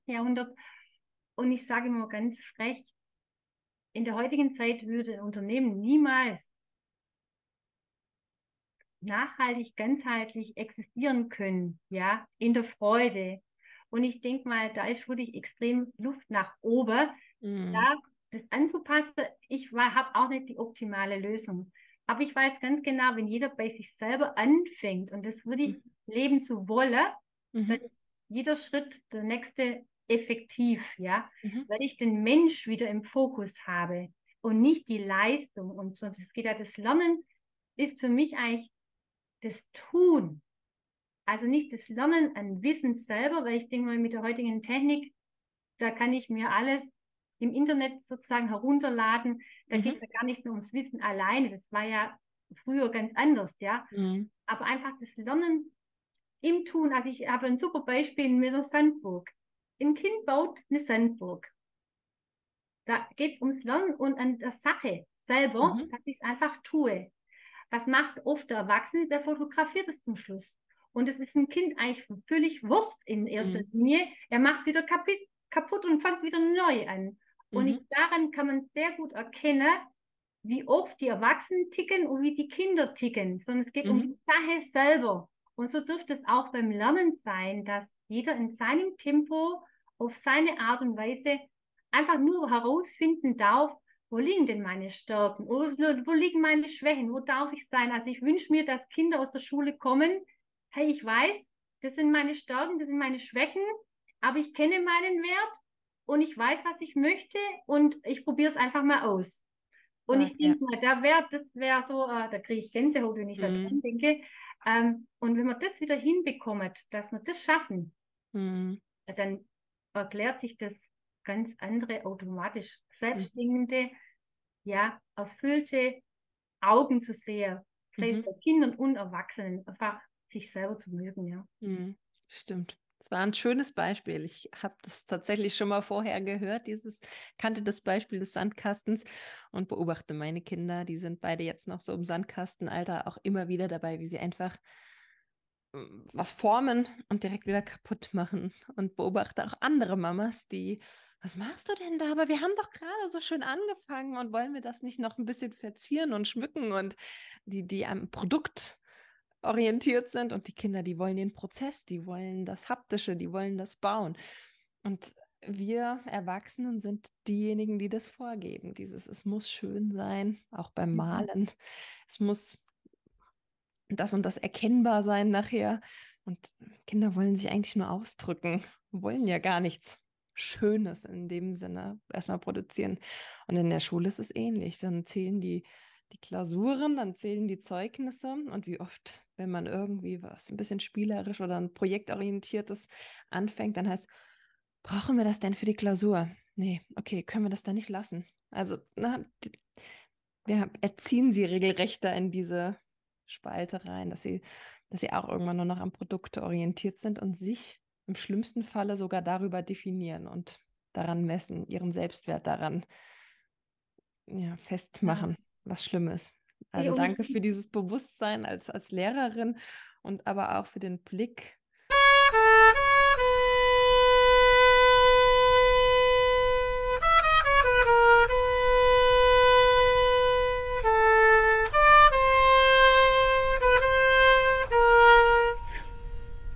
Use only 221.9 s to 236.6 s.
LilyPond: \new Staff \with { instrumentName = "oboe" } { \time 4/4 \tempo 4 = 141 cis''4 a'4 cis''4 b'4~ | b'1~ | b'1 | e''8 dis''8 cis''8 b'8 ais'4 b'4~ |
b'1~ | b'4 a'2 d''4 | c''2.~ c''8 b'8 | c''2 ais'2 | }